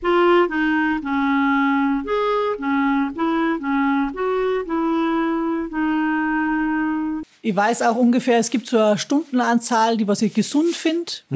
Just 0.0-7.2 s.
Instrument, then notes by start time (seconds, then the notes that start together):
clarinet
0.02 F4
0.48 D#4
1.02 C#4
2.04 G#4
2.58 C#4
3.15 E4
3.59 C#4
4.13 F#4
4.65 E4
5.69 D#4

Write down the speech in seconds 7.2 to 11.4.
ich weiß auch ungefähr, es gibt so eine Stundenanzahl, die was ich gesund finde, wo